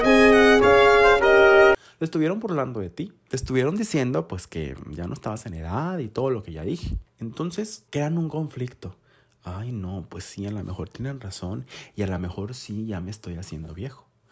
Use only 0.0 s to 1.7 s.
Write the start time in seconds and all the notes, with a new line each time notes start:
0.00 C4 G#4 D#5 G#5
0.31 F#5
0.59 C#4 C#5 F5
1.03 C5
1.19 G4 A#4 D#5